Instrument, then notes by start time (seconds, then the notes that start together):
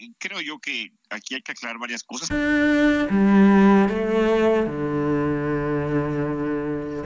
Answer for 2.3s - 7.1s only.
cello
2.30 D4
3.09 G3
3.89 A3
4.66 D3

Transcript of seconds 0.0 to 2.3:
creo yo que aquí hay que aclarar varias cosas.